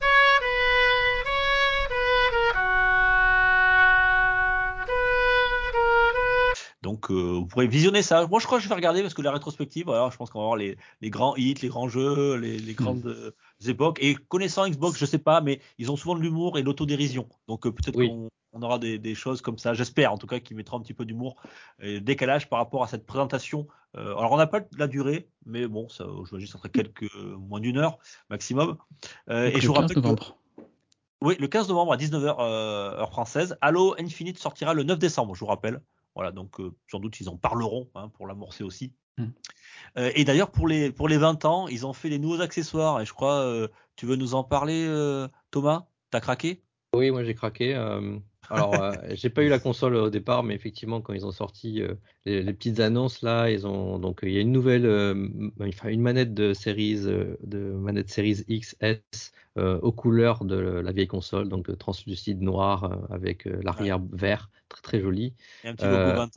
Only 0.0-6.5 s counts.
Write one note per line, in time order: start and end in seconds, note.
0.01 0.41 C#5
0.41 1.24 B4
1.24 1.88 C#5
1.90 2.31 B4
2.31 2.52 A#4
2.54 4.86 F#4
4.88 5.72 B4
5.73 6.13 A#4
6.13 6.54 B4